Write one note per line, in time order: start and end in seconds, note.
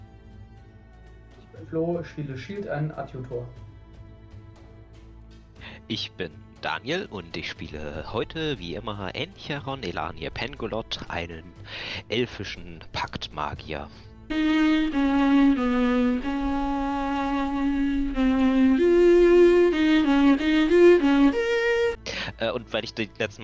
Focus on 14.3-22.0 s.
14.30 14.90 D#4
14.92 15.56 C#4
15.56 16.20 B3
16.23 18.14 C#4
18.14 18.78 C4
18.78 19.72 F4
19.72 20.04 D#4
20.04 20.36 C#4
20.39 20.69 D#4
20.69 21.00 F4
21.00 21.32 C#4
21.32 21.95 A#4